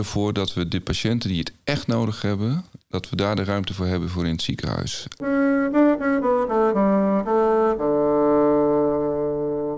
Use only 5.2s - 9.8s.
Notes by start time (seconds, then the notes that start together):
5.20 C#4
5.71 D4
5.99 C#4
6.21 B3
6.48 A3
6.73 G3
7.24 A3
7.77 D3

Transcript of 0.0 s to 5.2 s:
we ervoor dat we de patiënten die het echt nodig hebben, dat we daar de ruimte voor hebben voor in het ziekenhuis.